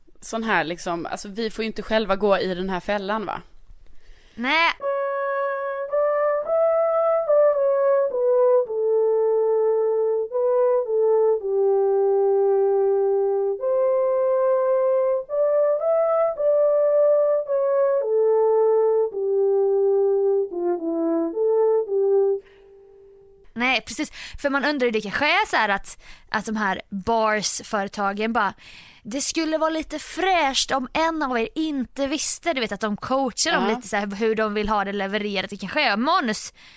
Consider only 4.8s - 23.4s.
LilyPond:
\new Staff \with { instrumentName = "horn" } { \time 4/4 \tempo 4 = 109 cis''2 d''4 e''4~ | e''8 d''8 cis''4 b'4 a'4~ | a'2 b'4 a'4 | g'1 |
c''2. d''4 | e''4 d''2 cis''4 | a'2 g'2~ | g'8 f'8 e'4 a'4 g'4 | }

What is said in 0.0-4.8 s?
sån här liksom, alltså vi får ju inte själva gå i den här fällan va? Nej,